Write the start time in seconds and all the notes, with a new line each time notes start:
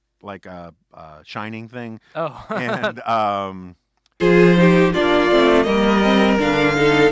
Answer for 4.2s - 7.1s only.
4.20 F3 F4 G#4 C5
4.56 D#4 G4
4.93 A#3 D4 F4 D5
5.30 A3 C4
5.63 G3 A#3 A#4 D#5
6.04 C4
6.38 D3 D4 F5
6.75 D#4 A4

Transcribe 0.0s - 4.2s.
like a, a shining thing. Oh. and um,